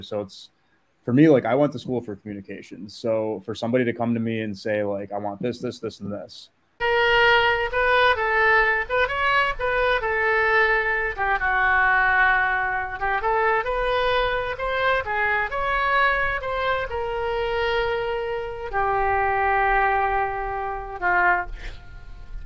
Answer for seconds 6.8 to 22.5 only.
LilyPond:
\new Staff \with { instrumentName = "oboe" } { \time 4/4 \tempo 4 = 131 ais'2 b'4 a'4~ | a'8 b'8 cis''4 b'4 a'4~ | a'4. g'8 fis'2~ | fis'4. g'8 a'4 b'4~ |
b'4 c''4 gis'4 cis''4~ | cis''4 c''4 ais'2~ | ais'2 g'2~ | g'2. f'4 | }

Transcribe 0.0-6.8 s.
So it's for me, like I went to school for communications. So for somebody to come to me and say, like, I want this, this, this, and this,